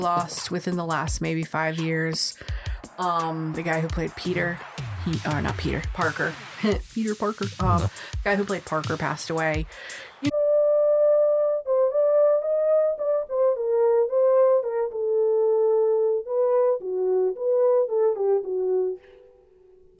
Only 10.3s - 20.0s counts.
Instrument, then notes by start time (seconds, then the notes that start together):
horn
10.30 D5
11.66 C5
11.90 D5
12.42 D#5
12.98 D5
13.29 C5
13.56 A#4
14.09 C5
14.63 A#4
14.91 A4
16.25 B4
16.80 F#4
17.36 B4
17.88 A4
18.15 G4
18.43 F#4